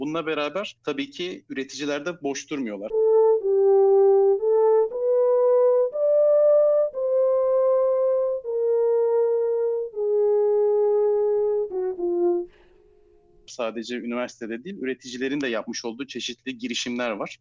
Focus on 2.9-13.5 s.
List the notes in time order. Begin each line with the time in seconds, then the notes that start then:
2.90 A4
3.40 G4
4.39 A4
4.91 B4
5.92 D5
6.93 C5
8.44 A#4
9.92 G#4
11.70 F#4
11.98 F4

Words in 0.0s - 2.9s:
Bununla beraber tabii ki üreticiler de boş durmuyorlar.